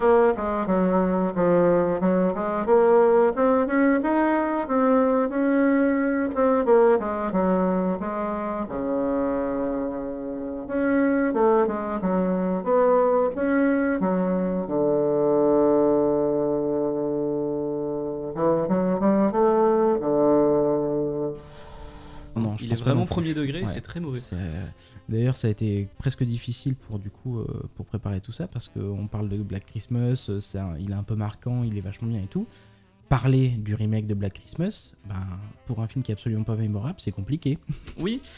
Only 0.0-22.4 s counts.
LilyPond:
\new Staff \with { instrumentName = "bassoon" } { \time 4/4 \tempo 4 = 90 ais8 gis8 fis4 f4 fis8 gis8 | ais4 c'8 cis'8 dis'4 c'4 | cis'4. c'8 ais8 gis8 fis4 | gis4 cis2. |
cis'4 a8 gis8 fis4 b4 | cis'4 fis4 d2~ | d2.~ d8 e8 | fis8 g8 a4 d2 | }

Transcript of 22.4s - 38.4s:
non, non, je il est pense pas vraiment premier degré, Ouais. c'est très mauvais. Euh, D'ailleurs, ça a été presque difficile pour du coup euh, pour préparer tout ça parce qu'on parle de Black Christmas, euh, un- il est un peu marquant, il est vachement bien et tout. Parler du remake de Black Christmas, ben, pour un film qui est absolument pas mémorable, c'est compliqué. Oui,